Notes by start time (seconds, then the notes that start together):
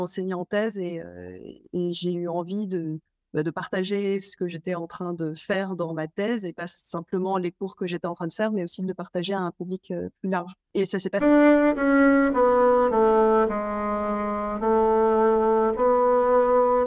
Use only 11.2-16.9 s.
11.20 D4
11.75 C#4
12.33 B3
12.90 A3
13.48 G#3
14.60 A3
15.75 B3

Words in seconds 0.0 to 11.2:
enseigner en thèse et j'ai eu envie de, de partager ce que j'étais en train de faire dans ma thèse et pas simplement les cours que j'étais en train de faire, mais aussi de partager à un public euh, plus large. Et ça s'est pas